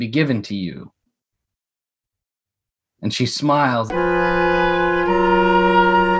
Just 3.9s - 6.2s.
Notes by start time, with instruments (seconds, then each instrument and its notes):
3.90 bassoon F3, clarinet F4, oboe B4, flute G#5
5.06 bassoon F#3, oboe A#4, flute A#5